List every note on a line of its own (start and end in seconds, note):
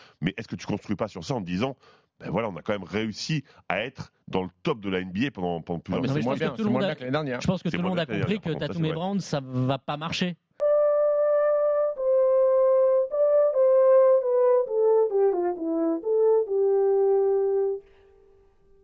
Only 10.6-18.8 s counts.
10.60 11.95 D5
11.96 13.09 C5
13.10 13.54 D5
13.54 14.21 C5
14.21 14.66 B4
14.67 15.10 A4
15.10 15.32 G4
15.32 15.55 F4
15.56 16.01 E4
16.03 16.46 A4
16.46 17.82 G4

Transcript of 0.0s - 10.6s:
Mais est-ce que tu construis pas sur ça en te disant, ben voilà, on a quand même réussi à être dans le top de la NBA pendant, pendant Ah, plusieurs mais c'est je pense que tout le monde a- que l'année dernière. Je pense que C'est tout le moins monde a bien que compris que Tatum et ça, Brown, ça va pas marcher.